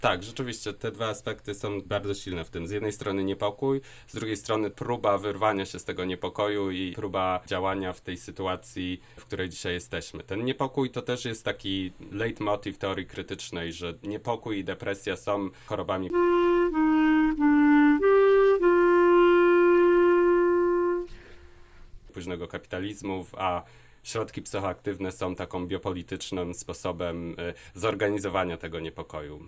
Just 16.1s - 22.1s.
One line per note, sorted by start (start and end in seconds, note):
16.10 16.70 F4
16.70 17.32 D#4
17.37 17.99 D4
17.99 18.59 G4
18.59 21.06 F4